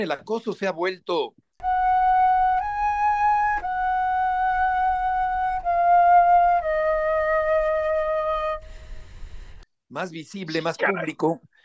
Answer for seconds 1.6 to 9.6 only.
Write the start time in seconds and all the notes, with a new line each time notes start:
1.60 F#5
2.60 G#5
3.61 F#5
5.62 F5
6.61 D#5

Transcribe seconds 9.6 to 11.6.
más visible, más público